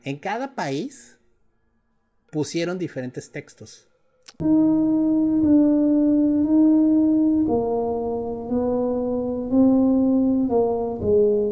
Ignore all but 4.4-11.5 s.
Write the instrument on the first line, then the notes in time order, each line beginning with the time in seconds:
tuba
4.40 D#4
5.42 D4
6.44 D#4
7.47 A#3
8.49 B3
9.50 C4
10.49 A#3
11.01 G#3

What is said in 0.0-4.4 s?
En cada país pusieron diferentes textos.